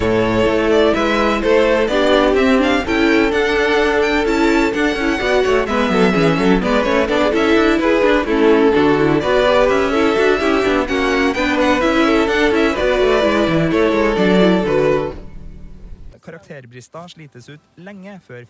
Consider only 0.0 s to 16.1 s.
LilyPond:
<<
  \new Staff \with { instrumentName = "violin" } { \time 4/4 \tempo 4 = 127 cis''4. d''8 e''4 c''4 | d''4 e''8 f''8 g''4 fis''4~ | fis''8 g''8 a''4 fis''2 | e''2 d''8 cis''8 d''8 e''8~ |
e''8 b'4 a'2 d''8~ | d''8 e''2~ e''8 fis''4 | g''8 fis''8 e''4 fis''8 e''8 d''4~ | d''4 cis''4 d''4 b'4 | }
  \new Staff \with { instrumentName = "violin" } { \time 4/4 a'2 b'4 a'4 | g'2 a'2~ | a'2. d''8 cis''8 | b'8 a'8 gis'8 a'8 b'4 a'16 gis'16 a'8~ |
a'8 gis'4 e'4 fis'4 b'8~ | b'4 a'4 g'4 fis'4 | b'4. a'4. b'4~ | b'4 a'2. | }
  \new Staff \with { instrumentName = "viola" } { \time 4/4 e'1 | d'4 c'8 d'8 e'4 d'4~ | d'4 e'4 d'8 e'8 fis'4 | b4 cis'4 b8 cis'8 d'8 e'8~ |
e'4 d'8 cis'4 d'8 e'8 fis'8 | g'4 e'8 fis'8 e'8 d'8 cis'4 | d'4 e'4 d'8 e'8 fis'4 | e'2 d'8 e'8 fis'4 | }
  \new Staff \with { instrumentName = "cello" } { \time 4/4 a,4 a4 gis4 a4 | b4 c'4 cis'4 d'4~ | d'4 cis'4 d'8 cis'8 b8 a8 | gis8 fis8 e8 fis8 gis8 a8 b8 cis'8 |
d'8 e'8 d'8 a4 d4 b8~ | b8 cis'4 d'8 cis'8 b8 ais4 | b4 cis'4 d'8 cis'8 b8 a8 | gis8 e8 a8 gis8 fis4 d4 | }
>>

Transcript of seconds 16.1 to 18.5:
karakterbrister slites ut lenge før